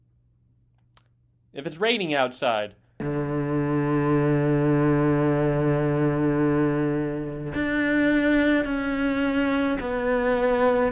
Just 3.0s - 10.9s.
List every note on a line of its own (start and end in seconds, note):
3.00 7.53 D3
7.54 8.64 D4
8.64 9.77 C#4
9.80 10.92 B3